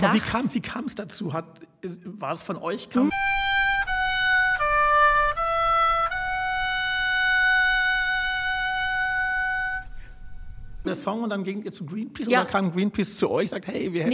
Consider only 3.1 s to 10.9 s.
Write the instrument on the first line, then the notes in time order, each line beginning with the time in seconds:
oboe
3.10 G5
3.86 F#5
4.59 D5
5.35 E5
6.09 F#5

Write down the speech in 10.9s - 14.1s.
der Song und dann ging ihr zu Greenpeace ja. oder kam Greenpeace zu euch, sagt, hey, wir hätten...